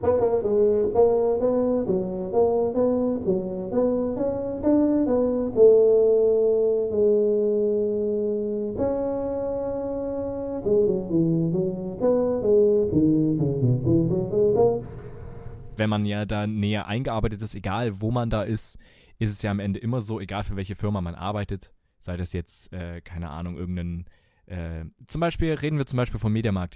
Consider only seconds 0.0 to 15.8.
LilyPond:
\new Staff \with { instrumentName = "tuba" } { \time 4/4 \tempo 4 = 130 b8 ais8 gis4 ais4 b4 | fis4 ais4 b4 fis4 | b4 cis'4 d'4 b4 | a2. gis4~ |
gis2. cis'4~ | cis'2. gis8 fis8 | e4 fis4 b4 gis4 | dis4 cis8 b,8 e8 fis8 gis8 ais8 | }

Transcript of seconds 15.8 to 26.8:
wenn man ja da näher eingearbeitet ist, egal wo man da ist, ist es ja am Ende immer so, egal für welche Firma man arbeitet, sei das jetzt, äh, keine Ahnung, irgendein äh, zum Beispiel reden wir zum Beispiel vom Mediamarkt.